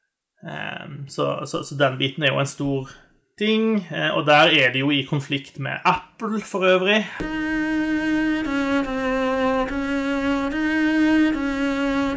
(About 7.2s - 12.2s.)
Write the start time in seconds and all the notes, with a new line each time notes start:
7.20 D#4
8.45 C#4
8.84 C4
9.69 C#4
10.51 D#4
11.34 C#4